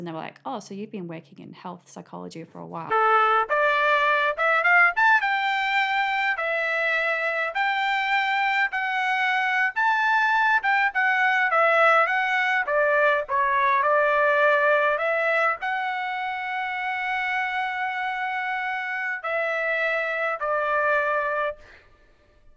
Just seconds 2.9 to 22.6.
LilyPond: \new Staff \with { instrumentName = "trumpet" } { \time 4/4 \tempo 4 = 103 a'4 d''4. e''8 f''8 a''8 | g''2 e''2 | g''2 fis''4.~ fis''16 a''16~ | a''4~ a''16 g''8 fis''4 e''4 fis''16~ |
fis''8. d''4 cis''4 d''4~ d''16~ | d''8. e''4 fis''2~ fis''16~ | fis''1 | e''2 d''2 | }